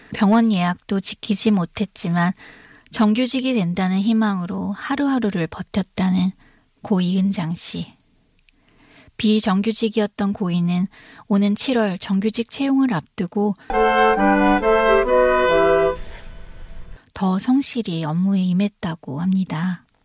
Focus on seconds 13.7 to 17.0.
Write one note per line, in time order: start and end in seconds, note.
13.70 14.15 A3
13.70 14.16 A4
13.70 14.17 C5
13.70 14.15 F#5
14.15 14.59 G3
14.15 14.60 D4
14.15 14.61 B4
14.15 14.37 G5
14.38 14.60 F#5
14.59 15.02 A3
14.59 14.82 A4
14.59 15.05 C5
14.59 15.06 E5
14.86 15.05 G4
15.02 15.47 B3
15.02 15.49 F#4
15.02 15.97 B4
15.02 15.49 D#5
15.47 15.92 E3
15.47 15.93 G4
15.47 15.94 E5